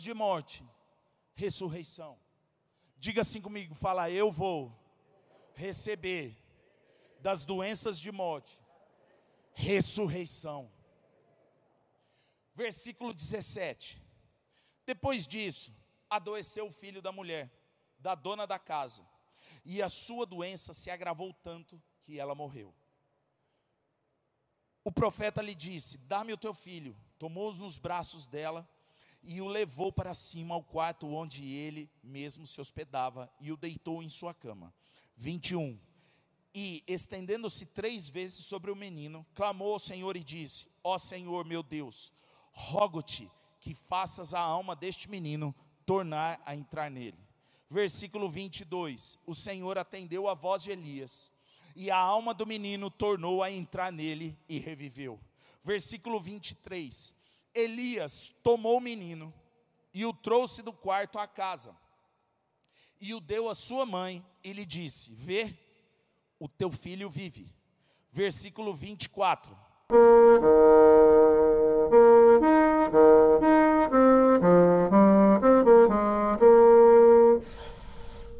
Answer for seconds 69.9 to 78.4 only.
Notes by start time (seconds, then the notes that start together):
69.90 A#3
70.40 D#3
71.90 A#3
72.40 D#4
72.91 D#3
73.40 D#4
73.90 C4
74.40 F3
74.90 G3
75.40 C4
75.64 A#3
75.87 G#3
76.39 A#3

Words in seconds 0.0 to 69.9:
de morte, ressurreição. Diga assim comigo, fala eu vou receber das doenças de morte, ressurreição. Versículo 17. Depois disso, adoeceu o filho da mulher, da dona da casa, e a sua doença se agravou tanto que ela morreu. O profeta lhe disse: Dá-me o teu filho. Tomou-os nos braços dela e o levou para cima ao quarto onde ele mesmo se hospedava e o deitou em sua cama. 21 e, estendendo-se três vezes sobre o menino, clamou ao Senhor e disse: Ó Senhor meu Deus, rogo-te que faças a alma deste menino tornar a entrar nele. Versículo 22: O Senhor atendeu a voz de Elias, e a alma do menino tornou a entrar nele e reviveu. Versículo 23: Elias tomou o menino e o trouxe do quarto à casa, e o deu à sua mãe, e lhe disse: Vê, o teu filho vive. Versículo 24.